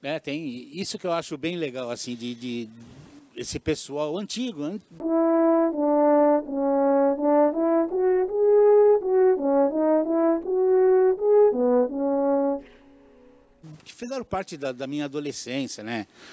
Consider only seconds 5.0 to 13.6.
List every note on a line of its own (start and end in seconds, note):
5.00 5.72 E4
5.72 6.44 D4
6.46 7.17 C#4
7.17 7.52 D4
7.52 7.88 E4
7.91 8.27 F#4
8.28 9.00 G#4
9.01 9.36 F#4
9.36 9.70 C#4
9.70 10.04 D#4
10.04 10.40 E4
10.45 11.17 F#4
11.17 11.52 G#4
11.52 11.88 B3
11.88 12.61 C#4